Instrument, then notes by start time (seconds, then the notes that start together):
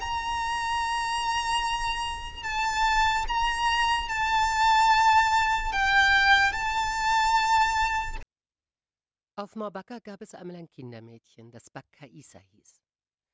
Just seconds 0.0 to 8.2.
violin
0.00 A#5
2.43 A5
3.27 A#5
4.08 A5
5.72 G5
6.52 A5